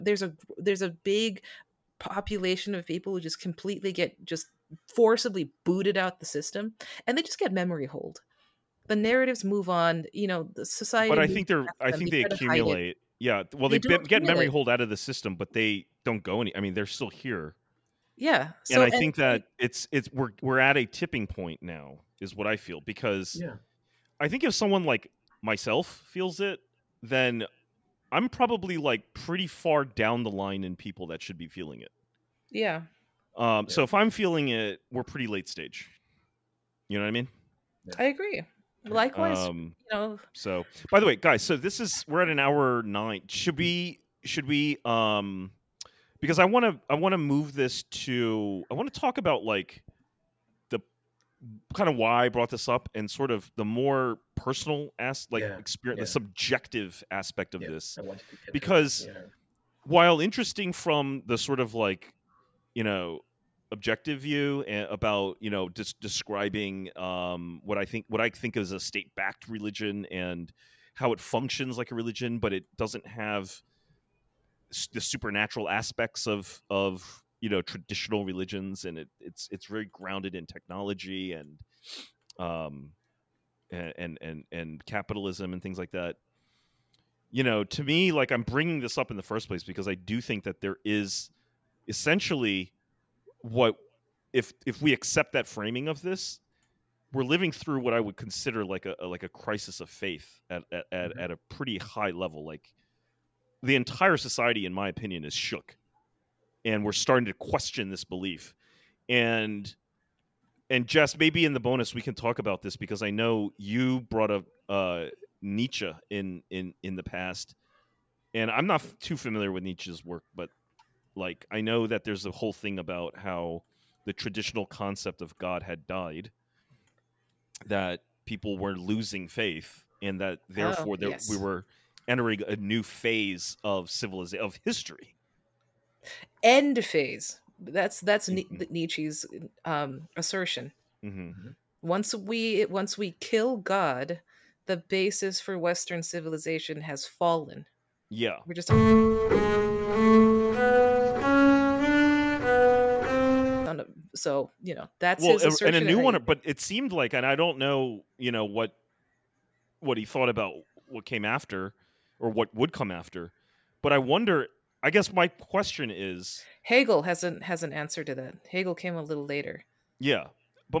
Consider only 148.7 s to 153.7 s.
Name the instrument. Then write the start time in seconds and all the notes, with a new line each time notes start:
double bass
148.70 A3
149.32 G#3
149.94 A3
150.54 B3
151.21 C#4
151.79 D4
152.41 B3
153.05 C4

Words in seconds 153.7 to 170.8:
on a so you know that's well, his assertion. and a new one, but it seemed like, and I don't know, you know what what he thought about what came after or what would come after, but I wonder. I guess my question is, Hegel has an has an answer to that. Hegel came a little later. yeah, but